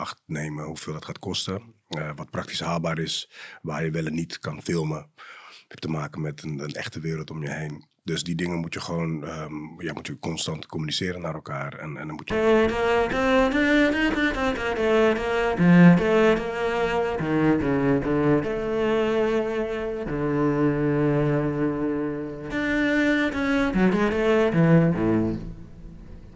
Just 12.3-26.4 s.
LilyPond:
\new Staff \with { instrumentName = "cello" } { \time 4/4 \tempo 4 = 147 a4 ais4 c'4 d'4 | dis'8 d'8 c'8 ais8 a4 ais4 | f4 a4 ais2 | dis4 cis4 d4 a4~ |
a2. d4~ | d1~ | d4 d'2 cis'4 | fis8 gis8 a4 e4 a,4 | }